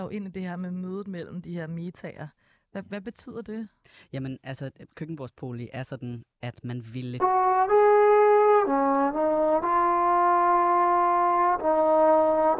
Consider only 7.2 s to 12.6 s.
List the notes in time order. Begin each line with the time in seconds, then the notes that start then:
7.20 F#4
7.68 G#4
8.66 C#4
9.13 D#4
9.62 F4
11.59 D#4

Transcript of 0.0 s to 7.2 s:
jo ind i det her med mødet mellem de her metaer. Hvad, hvad betyder det? Jamen, altså, køkkenbordspoli er sådan, at man ville